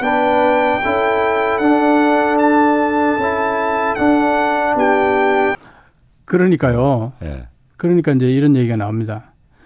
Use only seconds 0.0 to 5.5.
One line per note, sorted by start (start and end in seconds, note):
0.00 0.79 B3
0.00 0.81 D4
0.00 0.82 B4
0.00 1.57 G5
0.82 1.59 C#4
0.82 1.61 E4
0.82 4.76 A4
1.57 3.17 D4
1.57 3.19 D4
1.57 2.36 F#5
2.38 3.95 A5
3.17 3.96 C#4
3.17 3.97 E4
3.95 5.55 D4
3.95 4.75 D4
3.95 4.74 F#5
4.75 5.54 B3
4.75 5.55 G4
4.75 5.55 G5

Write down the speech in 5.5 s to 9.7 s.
그러니까요. 네. 그러니까 이제 이런 얘기가 나옵니다.